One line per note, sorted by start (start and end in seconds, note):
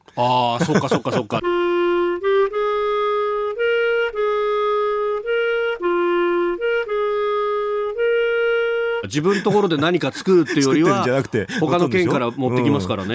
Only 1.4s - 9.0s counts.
1.41 2.21 F4
2.21 2.48 G4
2.50 3.56 G#4
3.56 4.10 A#4
4.13 5.22 G#4
5.23 5.77 A#4
5.80 6.57 F4
6.57 6.85 A#4
6.86 7.95 G#4
7.95 9.03 A#4